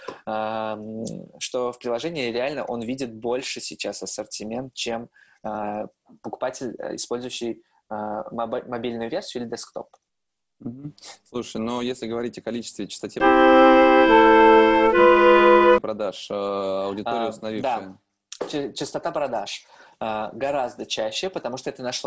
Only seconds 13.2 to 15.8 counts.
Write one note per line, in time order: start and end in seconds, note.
13.20 14.07 C4
13.20 14.91 E4
13.20 14.07 G4
13.20 14.91 C5
14.07 14.94 A3
14.07 14.94 A4
14.91 15.78 G#3
14.91 15.78 F4
14.91 15.78 B4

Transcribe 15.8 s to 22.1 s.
продаж, аудитория установившая... Да частота продаж э, гораздо чаще, потому что это наша